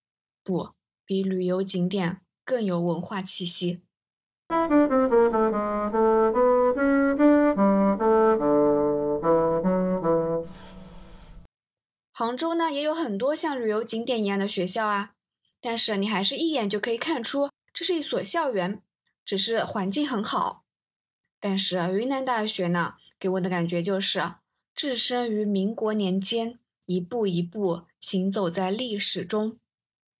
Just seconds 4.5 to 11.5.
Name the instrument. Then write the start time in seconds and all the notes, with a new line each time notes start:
bassoon
4.50 E4
4.68 D4
4.88 C4
5.09 A#3
5.31 A3
5.50 G#3
5.91 A3
6.32 B3
6.75 C#4
7.17 D4
7.55 G3
7.98 A3
8.37 D3
9.21 E3
9.62 F#3
10.00 E3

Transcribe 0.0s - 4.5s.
不比旅游景点更有文化气息。